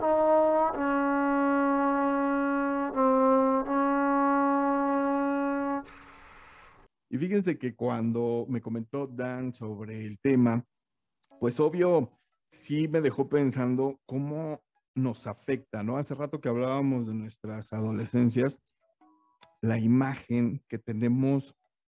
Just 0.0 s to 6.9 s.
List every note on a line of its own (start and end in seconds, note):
0.00 0.73 D#4
0.74 2.93 C#4
2.93 3.65 C4
3.65 5.85 C#4